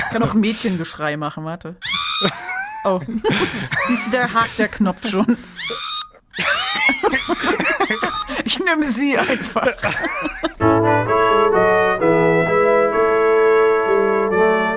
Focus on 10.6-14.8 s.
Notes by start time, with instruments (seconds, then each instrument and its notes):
10.60 tuba A2, trombone C#4, horn E4, trumpet A4
10.82 trombone D4, trumpet B4
11.05 tuba A3, trombone E4, horn A4, trumpet C#5
11.29 tuba G#3
11.51 tuba F#3, trombone F#4, trumpet D#5
11.97 tuba E3, trombone B3, horn G#4, trumpet E5
12.46 tuba G#3, trombone E4, horn B4
12.91 tuba A3, horn A4, trumpet C#5
13.86 tuba G3
14.30 tuba F#3, trombone A3, trumpet D5